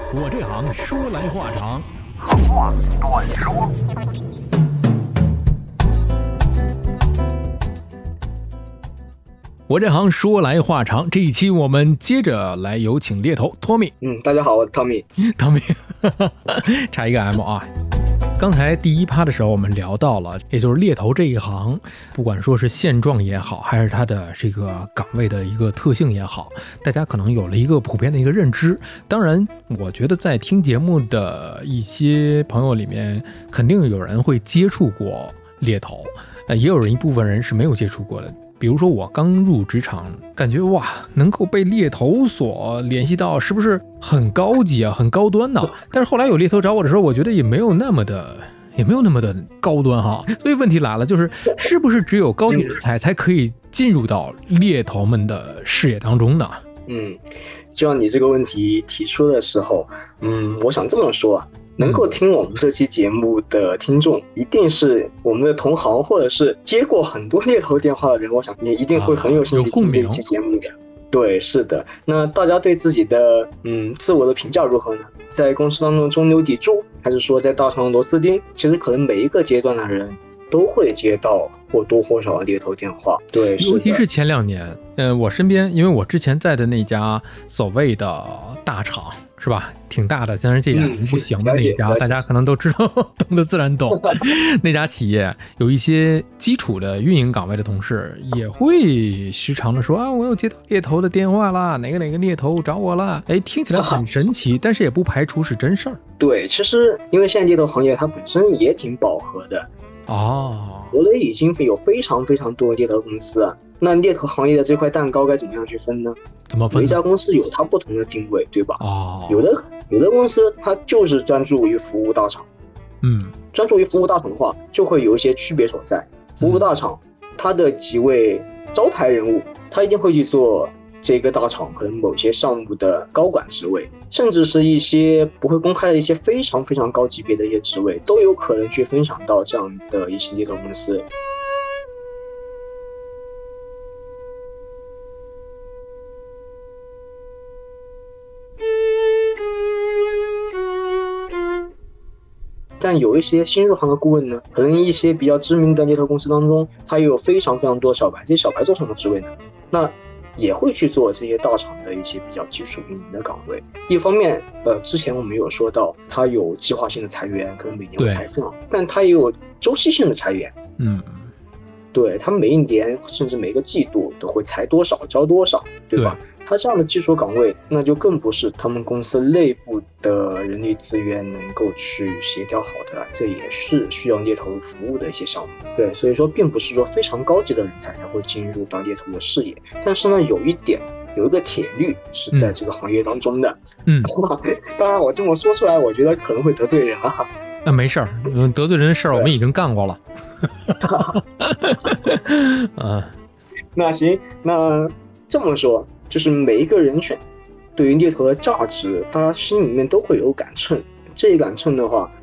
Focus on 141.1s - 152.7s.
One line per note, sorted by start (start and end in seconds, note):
141.10 141.84 C#5
141.84 148.57 B4
148.59 149.36 A4
149.37 150.52 G#4
150.52 151.29 F#4
151.31 151.70 F4